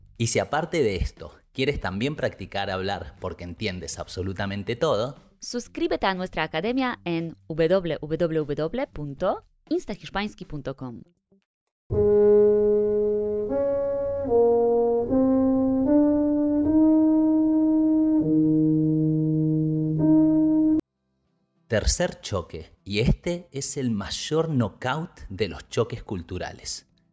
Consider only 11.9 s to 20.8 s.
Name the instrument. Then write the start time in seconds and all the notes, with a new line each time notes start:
tuba
11.91 G#3
13.49 C#4
14.27 A#3
15.09 C4
15.85 D4
16.64 D#4
18.20 D#3
19.99 D#4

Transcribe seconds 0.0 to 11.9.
Y si aparte de esto quieres también practicar hablar porque entiendes absolutamente todo, suscríbete a nuestra academia en www instahispansky.com.